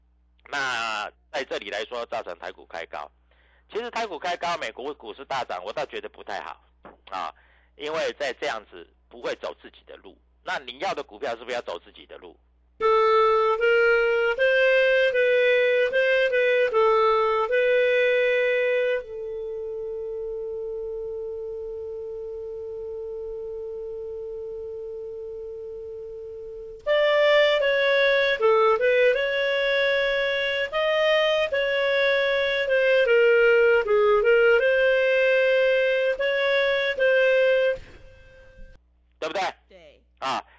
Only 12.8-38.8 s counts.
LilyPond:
\new Staff \with { instrumentName = "clarinet" } { \time 4/4 \tempo 4 = 77 a'4 ais'4 c''4 b'4 | c''8 b'8 a'4 b'2 | a'1~ | a'1~ |
a'2 d''4 cis''4 | a'8 b'8 cis''2 dis''4 | cis''4. c''8 ais'4 gis'8 ais'8 | c''2 cis''4 c''4 | }